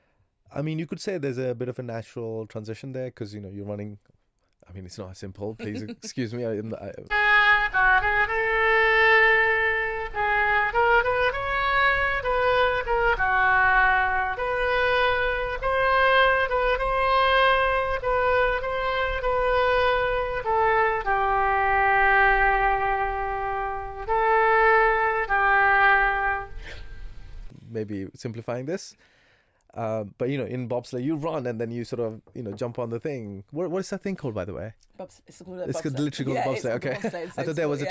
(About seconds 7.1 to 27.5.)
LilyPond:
\new Staff \with { instrumentName = "oboe" } { \time 4/4 \tempo 4 = 99 gis'4 fis'8 gis'8 a'2~ | a'4 gis'4 ais'8 b'8 cis''4~ | cis''8 b'4 ais'8 fis'2 | b'2 c''4. b'8 |
c''2 b'4 c''4 | b'2 a'4 g'4~ | g'1 | a'2 g'2 | }